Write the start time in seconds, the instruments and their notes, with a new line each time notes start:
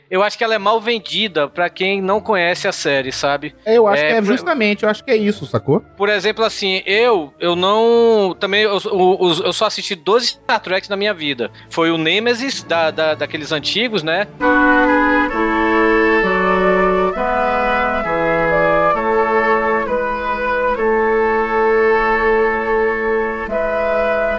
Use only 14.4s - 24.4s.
14.40 bassoon B3, clarinet D4, oboe F#4, flute B4
14.86 oboe G#4
15.28 bassoon A3, clarinet E4, oboe A4, flute C#5
16.21 bassoon F#3, clarinet F#4, flute D5
17.12 bassoon G#3, clarinet B3, oboe B4, flute E5
18.04 bassoon E3, clarinet E4, oboe G#4
18.50 flute D5
18.93 bassoon A3, oboe A4, flute C#5
19.86 bassoon G#3, flute B4, oboe B4
20.75 bassoon A3, oboe A4, flute C#5
23.47 bassoon G#3, oboe B4, flute E5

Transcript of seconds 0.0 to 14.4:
Eu acho que ela é mal vendida pra quem não conhece a série, sabe? Eu acho que é justamente, eu acho que é isso, sacou? Por exemplo, assim, eu eu não. Também eu, eu, eu só assisti 12 Star Treks na minha vida. Foi o Nemesis, da, da, daqueles antigos, né?